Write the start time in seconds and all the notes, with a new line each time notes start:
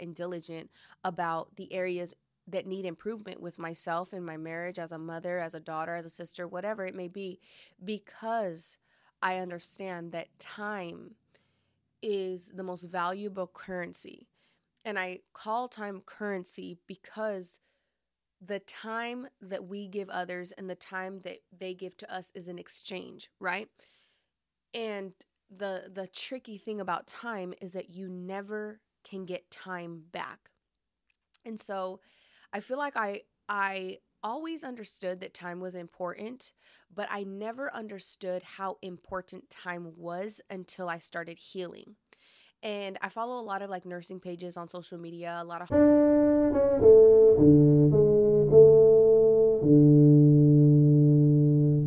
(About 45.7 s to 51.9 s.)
45.70 D4
46.52 C#4
46.81 A3
47.37 D3
47.91 G#3
48.50 A3
49.62 D3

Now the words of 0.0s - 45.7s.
and diligent about the areas that need improvement with myself in my marriage as a mother, as a daughter, as a sister, whatever it may be, because I understand that time is the most valuable currency. And I call time currency because the time that we give others and the time that they give to us is an exchange, right? And the the tricky thing about time is that you never can get time back. And so I feel like I I always understood that time was important, but I never understood how important time was until I started healing. And I follow a lot of like nursing pages on social media, a lot of